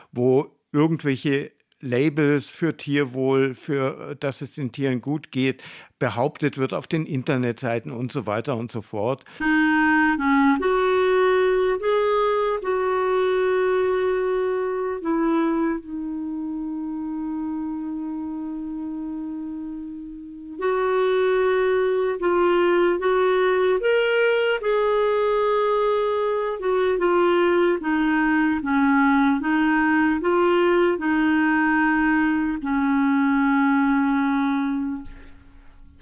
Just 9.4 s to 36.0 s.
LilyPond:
\new Staff \with { instrumentName = "clarinet" } { \time 4/4 \tempo 4 = 75 dis'4 cis'8 fis'4. gis'4 | fis'2. e'4 | dis'1~ | dis'2 fis'2 |
f'4 fis'4 ais'4 gis'4~ | gis'4. fis'8 f'4 dis'4 | cis'4 dis'4 f'4 dis'4~ | dis'4 cis'2. | }